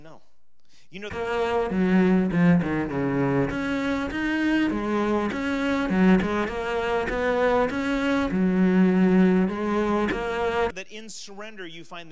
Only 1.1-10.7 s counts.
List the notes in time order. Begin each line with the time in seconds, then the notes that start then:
1.11 A#3
1.70 F#3
2.31 F3
2.62 D#3
2.89 C#3
3.50 C#4
4.10 D#4
4.70 G#3
5.32 C#4
5.89 F#3
6.21 G#3
6.47 A#3
7.09 B3
7.70 C#4
8.31 F#3
9.48 G#3
10.11 A#3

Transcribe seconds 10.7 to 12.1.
that in surrender, you find